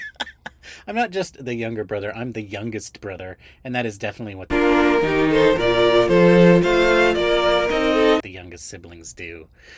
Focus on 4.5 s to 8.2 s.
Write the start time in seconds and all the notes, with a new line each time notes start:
4.50 A#3 D4 F4 A#4
5.01 D#3 D#4 G4
5.30 A4 C5
5.55 A#2 F4 A#4 D5
6.08 F3 A4 C5
6.61 A3 C5 F5
7.14 A#3 A#4 D5
7.70 C4 D#4 D#5
7.93 A4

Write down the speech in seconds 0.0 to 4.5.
I'm not just the younger brother, I'm the youngest brother, and that is definitely what